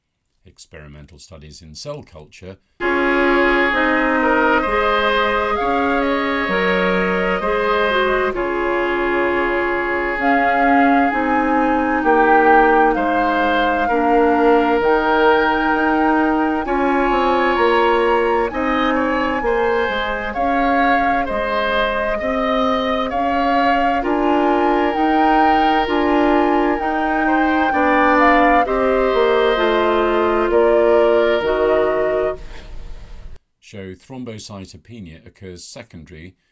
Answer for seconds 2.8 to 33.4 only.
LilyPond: <<
  \new Staff \with { instrumentName = "flute" } { \time 4/4 \tempo 4 = 65 cis''4 dis''2 f''8 dis''8~ | dis''2 cis''2 | f''4 gis''4 g''4 f''4~ | f''4 g''2 gis''4 |
ais''4 gis''2 f''4 | dis''2 f''4 gis''4 | g''4 gis''4 g''4. f''8 | dis''2 d''4 dis''4 | }
  \new Staff \with { instrumentName = "oboe" } { \time 4/4 gis'4. ais'8 c''4 cis''4~ | cis''4 c''4 gis'2~ | gis'2 g'4 c''4 | ais'2. cis''4~ |
cis''4 dis''8 cis''8 c''4 cis''4 | c''4 dis''4 cis''4 ais'4~ | ais'2~ ais'8 c''8 d''4 | c''2 ais'2 | }
  \new Staff \with { instrumentName = "clarinet" } { \time 4/4 f'4 dis'4 gis'2 | ais'4 gis'8 fis'8 f'2 | cis'4 dis'2. | d'4 dis'2 f'4~ |
f'4 dis'4 gis'2~ | gis'2. f'4 | dis'4 f'4 dis'4 d'4 | g'4 f'2 fis'4 | }
  \new Staff \with { instrumentName = "bassoon" } { \time 4/4 cis'4 c'4 gis4 cis'4 | fis4 gis4 cis2 | cis'4 c'4 ais4 gis4 | ais4 dis4 dis'4 cis'8 c'8 |
ais4 c'4 ais8 gis8 cis'4 | gis4 c'4 cis'4 d'4 | dis'4 d'4 dis'4 b4 | c'8 ais8 a4 ais4 dis4 | }
>>